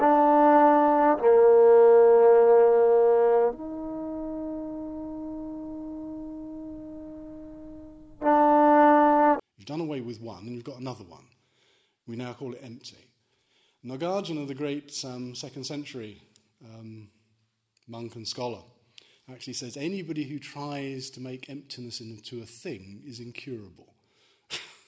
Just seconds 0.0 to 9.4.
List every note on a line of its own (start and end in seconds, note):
0.00 1.18 D4
1.18 3.52 A#3
3.52 8.21 D#4
8.21 9.39 D4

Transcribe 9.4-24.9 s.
You've done away with one and you've got another one. We now call it empty. Nagarjuna, the great um, second century um, monk and scholar, actually says anybody who tries to make emptiness into a thing is incurable.